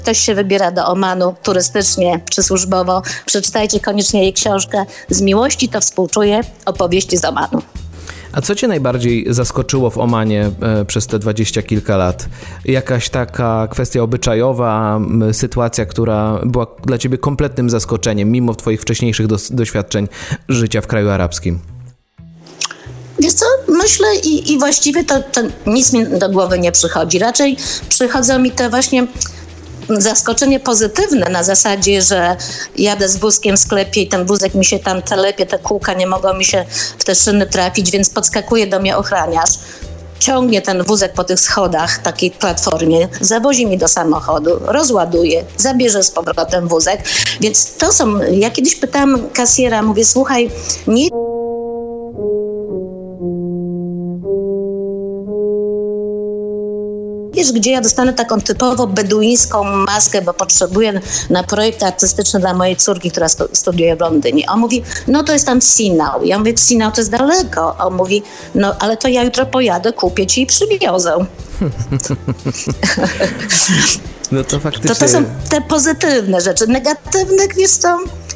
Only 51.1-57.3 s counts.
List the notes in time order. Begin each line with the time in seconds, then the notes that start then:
51.10 A#3
52.16 G#3
52.69 F#3
53.19 F3
54.23 G3
55.25 G#3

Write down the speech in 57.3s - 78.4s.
wiesz, gdzie ja dostanę taką typowo beduińską maskę, bo potrzebuję na projekt artystyczny dla mojej córki, która stu- studiuje w Londynie. On mówi, no to jest tam Sinał. Ja mówię, Sinał to jest daleko. On mówi, no ale to ja jutro pojadę, kupię ci i przywiozę. No to faktycznie... To to są te pozytywne rzeczy. Negatywnych, wiesz co,